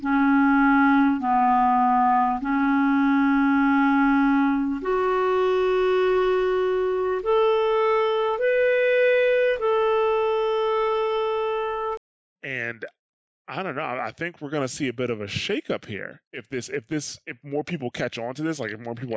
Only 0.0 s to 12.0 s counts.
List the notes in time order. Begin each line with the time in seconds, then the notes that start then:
0.00 C#4
1.19 B3
2.40 C#4
4.81 F#4
7.22 A4
8.38 B4
9.59 A4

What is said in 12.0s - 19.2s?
and I don't know. I think we're going to see a bit of a shakeup here. If this, if this, if more people catch on to this, like if more people,